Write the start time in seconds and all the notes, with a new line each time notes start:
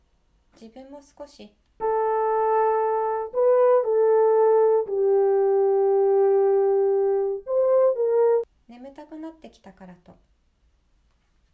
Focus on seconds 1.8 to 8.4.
1.80 A4
3.33 B4
3.84 A4
4.86 G4
7.46 C5
7.95 A#4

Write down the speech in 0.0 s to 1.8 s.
自分も少し